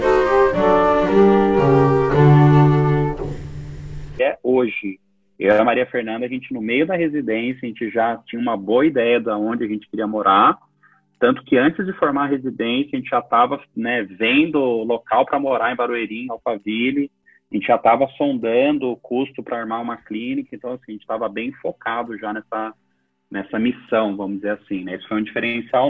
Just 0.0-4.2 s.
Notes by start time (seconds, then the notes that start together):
0.00 D#4 F#4 A4 C5
0.25 G4
0.53 F#3 D4 A4 D5
1.06 G3 G4 A#4
1.58 C#3 G4
2.11 D3 D4 F#4 A4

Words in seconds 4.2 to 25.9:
é hoje. Eu e a Maria Fernanda, a gente no meio da residência, a gente já tinha uma boa ideia de onde a gente queria morar, tanto que antes de formar a residência, a gente já estava né, vendo local para morar em Barueri, em Alphaville, a gente já estava sondando o custo para armar uma clínica, então assim, a gente estava bem focado já nessa, nessa missão, vamos dizer assim, né? Foi um diferencial